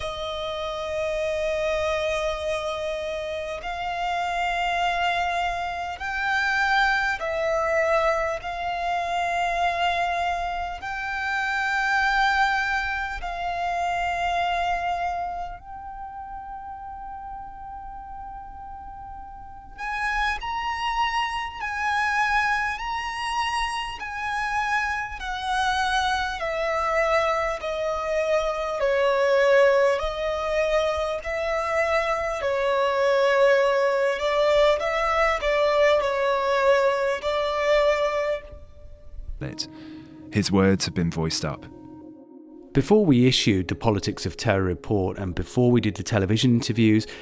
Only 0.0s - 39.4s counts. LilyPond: \new Staff \with { instrumentName = "violin" } { \time 4/4 \tempo 4 = 50 dis''2. f''4~ | f''4 g''4 e''4 f''4~ | f''4 g''2 f''4~ | f''4 g''2.~ |
g''8 gis''8 ais''4 gis''4 ais''4 | gis''4 fis''4 e''4 dis''4 | cis''4 dis''4 e''4 cis''4~ | cis''8 d''8 e''8 d''8 cis''4 d''4 | }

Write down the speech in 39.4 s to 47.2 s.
it. His words have been voiced up. Before we issued the Politics of Terror report and before we did the television interviews,